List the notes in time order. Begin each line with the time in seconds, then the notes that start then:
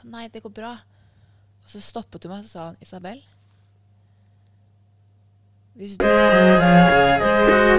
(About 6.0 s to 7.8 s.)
6.00 G#3 G#4 C5 D#5
6.32 F#3
6.58 F3 C#5 F5
6.90 C#3
7.18 G#3 C5 D#5
7.50 F#4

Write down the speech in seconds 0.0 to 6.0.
Nei, det går bra. Og så stoppet hun meg og sa han, Isabel, hvis